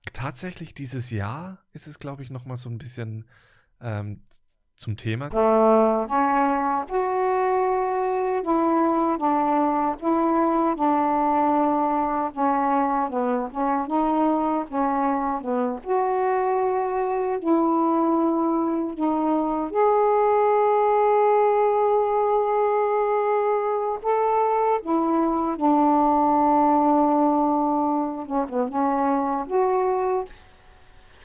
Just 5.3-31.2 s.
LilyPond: \new Staff \with { instrumentName = "saxophone" } { \time 4/4 \tempo 4 = 77 a4 cis'4 fis'2 | e'4 d'4 e'4 d'4~ | d'4 cis'4 b8 cis'8 dis'4 | cis'4 b8 fis'2 e'8~ |
e'4. dis'4 gis'4.~ | gis'1 | a'4 e'4 d'2~ | d'4. cis'16 b16 cis'4 fis'4 | }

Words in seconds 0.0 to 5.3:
tatsächlich dieses Jahr ist es, glaube ich, nochmal so ein bisschen ähm, zum Thema